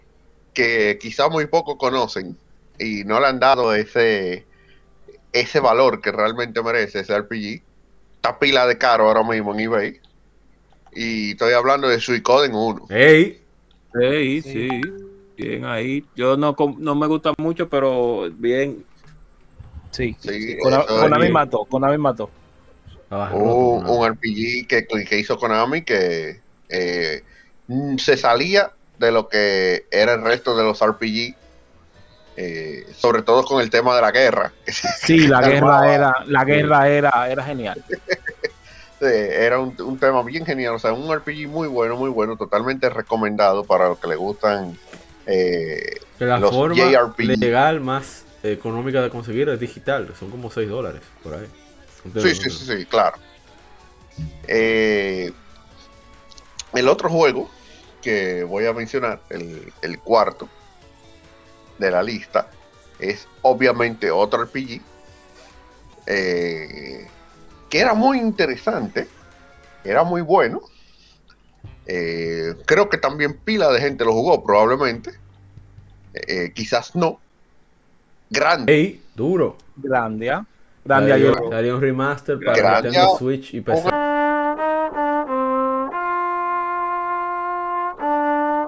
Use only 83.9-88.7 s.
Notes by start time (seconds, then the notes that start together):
83.90 D4
84.57 D#4
84.94 D4
85.26 C4
85.91 F4
88.00 D4